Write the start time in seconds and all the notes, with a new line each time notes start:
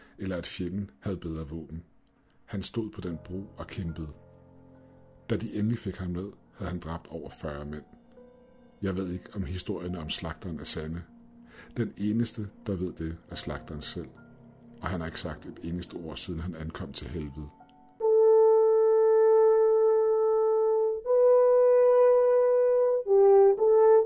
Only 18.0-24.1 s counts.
18.00 A4
21.05 B4
23.06 G4
23.57 A4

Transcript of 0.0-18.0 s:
eller at fjenden havde bedre våben. Han stod på den bro og kæmpede. Da de endelig fik ham ned, havde han dræbt over 40 mænd. Jeg ved ikke, om historierne om slagteren er sande. Den eneste, der ved det, er slagteren selv. Og han har ikke sagt et eneste ord, siden han ankom til helvede.